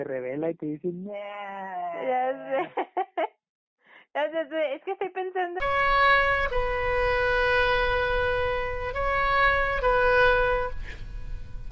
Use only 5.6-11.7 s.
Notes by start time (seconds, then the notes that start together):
5.60 C#5
6.51 B4
8.93 C#5
9.82 B4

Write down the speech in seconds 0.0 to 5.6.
revela y te dice, Ya sé. Es que estoy pensando